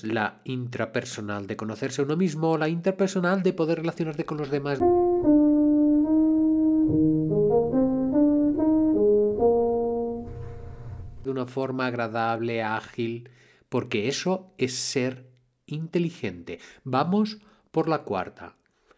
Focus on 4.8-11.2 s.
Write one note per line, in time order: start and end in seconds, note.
4.80 5.22 F4
5.23 6.03 D4
6.03 6.86 D#4
6.89 7.29 D#3
7.29 7.50 G#3
7.50 7.70 A#3
7.72 8.12 C4
8.12 8.54 D4
8.58 8.94 D#4
8.94 9.35 G#3
9.38 10.22 A#3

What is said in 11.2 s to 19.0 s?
de una forma agradable, ágil, porque eso es ser inteligente. Vamos por la cuarta.